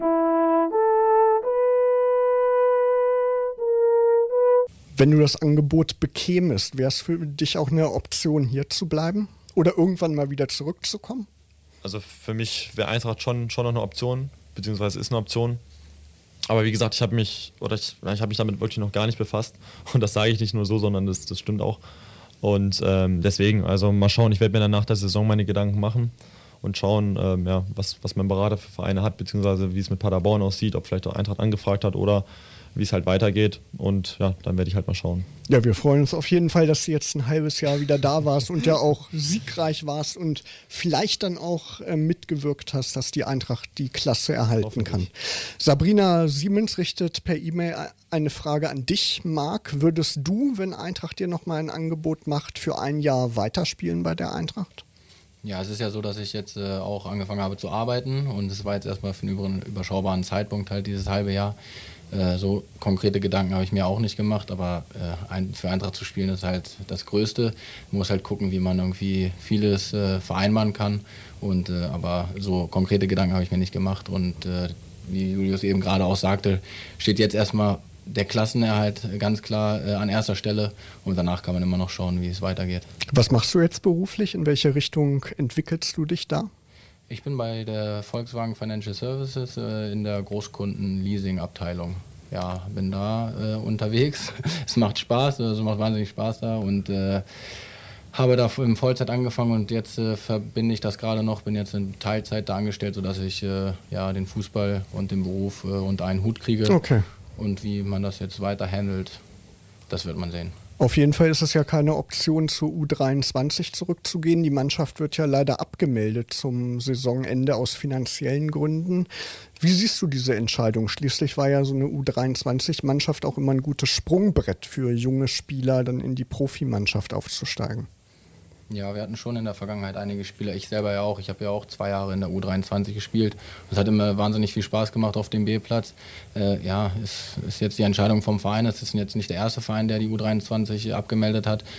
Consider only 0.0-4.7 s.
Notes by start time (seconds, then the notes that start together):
0.00 E4
0.70 A4
1.43 B4
3.58 A#4
4.29 B4